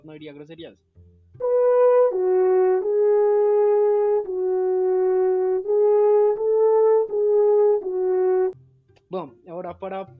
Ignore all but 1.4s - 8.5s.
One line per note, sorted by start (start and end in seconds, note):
1.40 2.11 B4
2.11 2.81 F#4
2.81 4.24 G#4
4.24 5.64 F#4
5.64 6.35 G#4
6.36 7.07 A4
7.09 7.80 G#4
7.81 8.53 F#4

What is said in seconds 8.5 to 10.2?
Bueno, ahora para